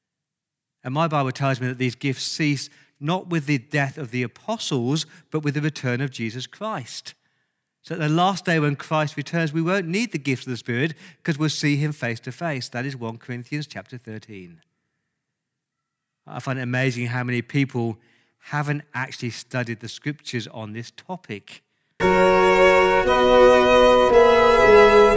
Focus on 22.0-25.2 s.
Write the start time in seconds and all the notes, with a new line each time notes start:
22.00 F#3 F#4 A#4 C#5
23.04 B3 B4 D#5
24.09 A#3 G#4 E5
24.65 G#3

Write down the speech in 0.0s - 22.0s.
And my Bible tells me that these gifts cease not with the death of the apostles, but with the return of Jesus Christ. So at the last day when Christ returns, we won't need the gifts of the Spirit because we'll see him face to face. That is 1 Corinthians chapter 13. I find it amazing how many people haven't actually studied the scriptures on this topic.